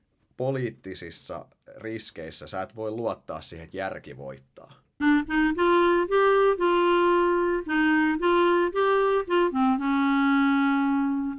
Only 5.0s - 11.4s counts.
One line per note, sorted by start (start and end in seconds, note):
5.00 5.23 D4
5.27 5.54 D#4
5.55 6.07 F4
6.07 6.57 G4
6.57 7.63 F4
7.66 8.19 D#4
8.19 8.72 F4
8.72 9.25 G4
9.27 9.51 F4
9.51 9.77 C4
9.78 11.37 C#4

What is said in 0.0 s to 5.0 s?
poliittisissa riskeissä sä et voi luottaa siihen, että järki voittaa.